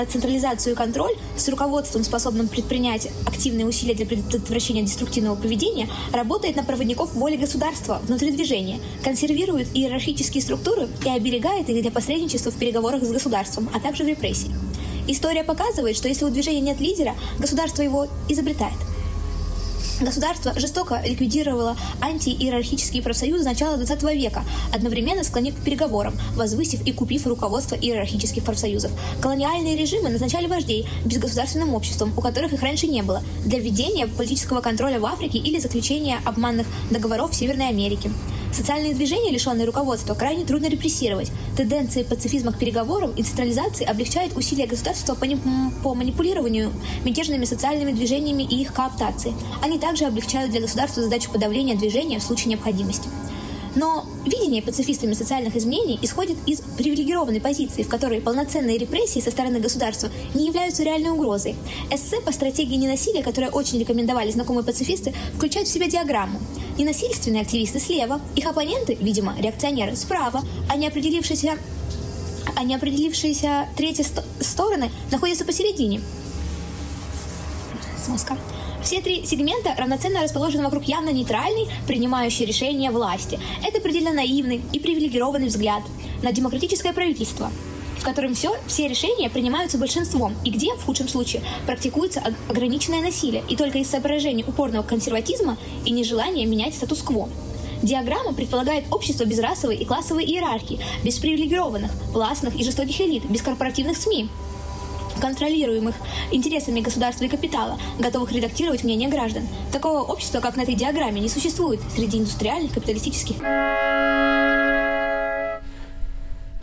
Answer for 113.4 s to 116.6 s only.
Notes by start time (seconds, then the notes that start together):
113.40 C#4 G#4 E5